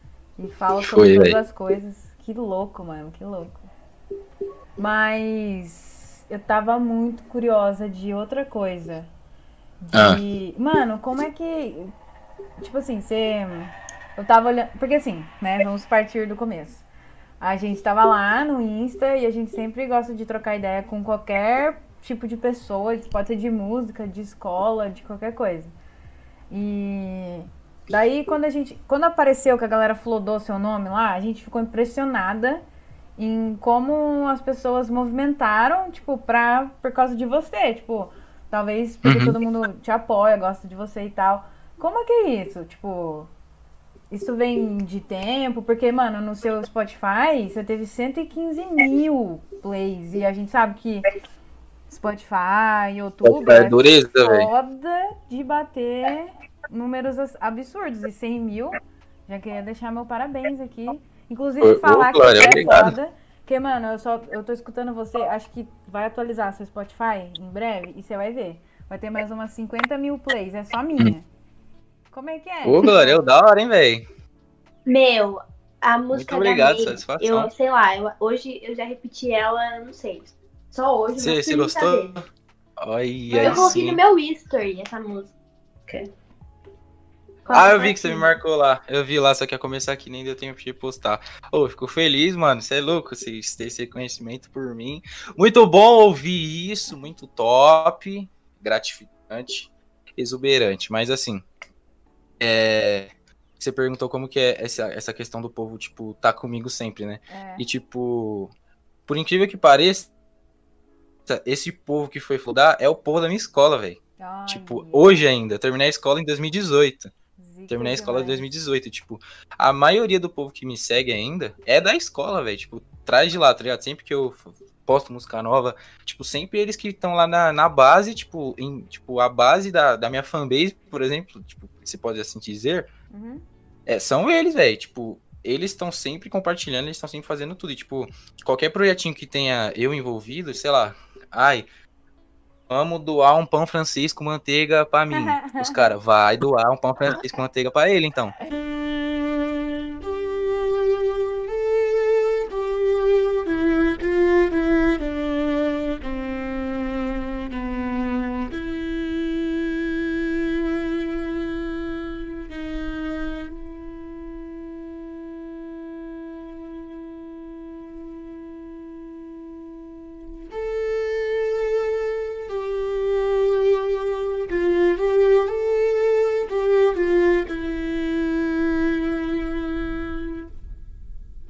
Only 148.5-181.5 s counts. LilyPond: \new Staff \with { instrumentName = "viola" } { \time 4/4 \tempo 4 = 60 d'4. g'4. a'4 | g'4 e'8 f'8 e'8 d'4 c'8~ | c'4 b4 e'2~ | e'2 dis'4 e'4~ |
e'1~ | e'2 a'2 | g'2 f'8 g'8 a'4 | g'8 f'8 e'2. | }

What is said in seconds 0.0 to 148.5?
E fala Foi, sobre todas véi. as coisas. Que louco, mano, que louco. Mas eu tava muito curiosa de outra coisa. De. Mano, como é que. Tipo assim, você. Eu tava olhando. Porque assim, né? Vamos partir do começo. A gente tava lá no Insta e a gente sempre gosta de trocar ideia com qualquer tipo de pessoa. Pode ser de música, de escola, de qualquer coisa. E daí quando a gente. Quando apareceu que a galera flodou seu nome lá, a gente ficou impressionada em como as pessoas movimentaram, tipo, pra, por causa de você. Tipo, talvez porque Uhum. todo mundo te apoia, gosta de você e tal. Como é que é isso? Tipo, isso vem de tempo? Porque, mano, no seu Spotify você teve 115 mil plays. E a gente sabe que Spotify, YouTube É dureza, velho. foda de bater números absurdos. E 100 mil, já queria deixar meu parabéns aqui. Inclusive, Ô, ô, falar Glória, que é foda. Porque, mano, eu só eu tô escutando você, acho que vai atualizar seu Spotify em breve e você vai ver. Vai ter mais umas 50 mil plays, é só minha. Como é que é? Ô, Glória, é da hora, hein, velho? Meu, a música obrigado, da May, satisfação. eu sei lá, eu- hoje eu já repeti ela, não sei. Só hoje, Você você gostou? Olha Eu aí coloquei sim. no meu history essa música. Ah, eu vi que você me marcou lá. Eu vi lá, só que ia começar aqui, nem deu tempo de postar. Ô, eu fico feliz, mano. Você é louco, vocês terem esse reconhecimento por mim. Muito bom ouvir isso, muito top, gratificante, exuberante. Mas assim, é... você perguntou como que é essa, essa questão do povo, tipo, tá comigo sempre, né? É. E tipo, por incrível que pareça, esse povo que foi fludar é o povo da minha escola, velho. Tipo, hoje ainda, eu terminei a escola em 2018. zica Terminei a escola em demais. 2018. Tipo, a maioria do povo que me segue ainda é da escola, velho. Tipo, traz de lá, tá ligado? Sempre que eu posto música nova, tipo, sempre eles que estão lá na, na base, tipo, em, tipo, a base da, da minha fanbase, por exemplo, tipo, se pode assim dizer, Uhum. é, são eles, velho. Tipo, eles estão sempre compartilhando, eles estão sempre fazendo tudo. E, tipo, qualquer projetinho que tenha eu envolvido, sei lá, ai, vamos doar um pão francês com manteiga pra mim. Os caras, vai doar um pão francês com manteiga pra ele, então.